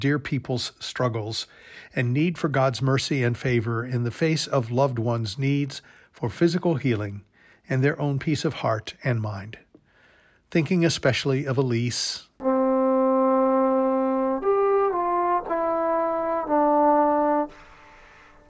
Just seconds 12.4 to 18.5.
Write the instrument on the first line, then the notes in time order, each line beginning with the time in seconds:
trombone
12.40 C4
14.41 G4
14.91 F4
15.48 E4
16.46 D4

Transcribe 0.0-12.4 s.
dear people's struggles and need for God's mercy and favor in the face of loved ones' needs for physical healing and their own peace of heart and mind. Thinking especially of Elise